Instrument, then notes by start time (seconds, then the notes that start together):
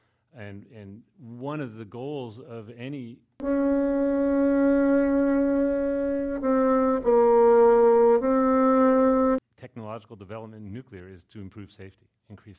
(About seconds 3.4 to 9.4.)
bassoon
3.40 C#4
6.40 C4
7.03 A#3
8.19 C4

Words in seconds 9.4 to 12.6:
technological development in nuclear is to improve safety, increase